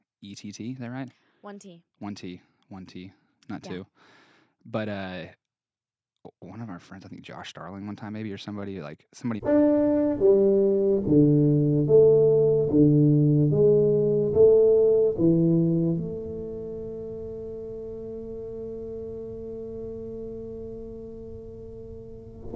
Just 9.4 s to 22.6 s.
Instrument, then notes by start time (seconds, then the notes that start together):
tuba
9.44 D4
10.19 G3
11.07 D3
11.87 A3
12.70 D3
13.51 G#3
14.33 A3
15.18 E3
15.97 A3